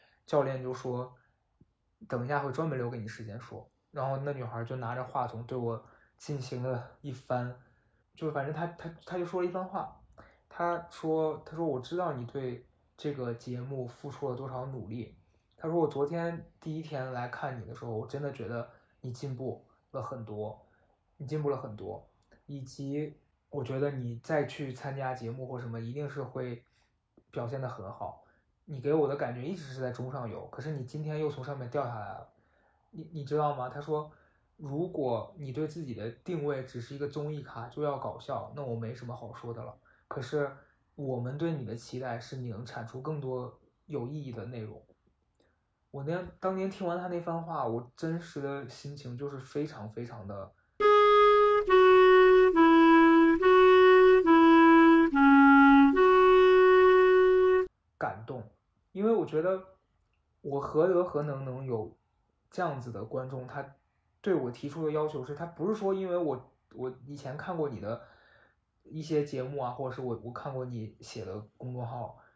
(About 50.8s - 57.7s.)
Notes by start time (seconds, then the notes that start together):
50.80 G#4
51.67 F#4
52.52 E4
53.39 F#4
54.22 E4
55.11 C#4
55.92 F#4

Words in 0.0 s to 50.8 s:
教练就说：“等一下会专门留给你时间说。”然后那女孩就拿着话筒对我进行了一番，就反正她她她就说了一番话。她说：“她说我知道你对这个节目付出了多少努力。”她说：“我昨天第一天来看你的时候，我真的觉得你进步了很多，你进步了很多，以及我觉得你再去参加节目或什么，一定是会表现的很好。”你给我的感觉一直是在中上游，可是你今天又从上面掉下来了，你你知道吗？他说，如果你对自己的定位只是一个综艺咖，就要搞笑，那我没什么好说的了。可是我们对你的期待是你能产出更多有意义的内容。我那当年听完他那番话，我真实的心情就是非常非常的